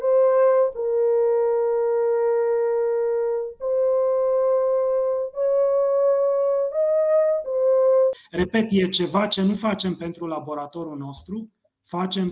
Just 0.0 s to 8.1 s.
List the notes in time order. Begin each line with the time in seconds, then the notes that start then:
0.00 C5
0.75 A#4
3.60 C5
5.34 C#5
6.72 D#5
7.44 C5